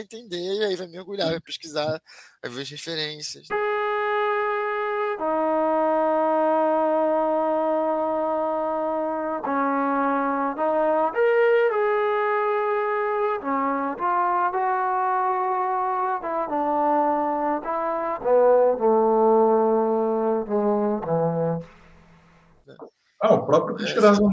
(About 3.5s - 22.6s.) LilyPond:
\new Staff \with { instrumentName = "trombone" } { \time 4/4 \tempo 4 = 106 gis'2. dis'4~ | dis'1~ | dis'2~ dis'8 cis'4.~ | cis'8 dis'4 ais'4 gis'4.~ |
gis'4. cis'4 f'4 fis'8~ | fis'2~ fis'8 e'8 d'4~ | d'4 e'4 b4 a4~ | a2 gis4 e4 | }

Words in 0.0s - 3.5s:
em entender, e aí vai mergulhar, vai pesquisar, vai ver as referências,